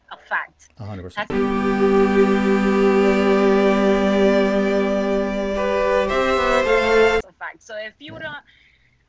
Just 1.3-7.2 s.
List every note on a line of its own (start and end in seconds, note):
1.30 6.09 G3
1.30 5.51 B3
1.30 5.51 G4
1.30 3.01 G4
3.01 6.09 D5
5.55 6.65 G4
5.55 6.07 B4
6.07 6.37 C4
6.07 7.19 C5
6.07 6.65 E5
6.37 6.64 B3
6.64 7.20 A3
6.64 7.21 A4
6.64 7.21 F5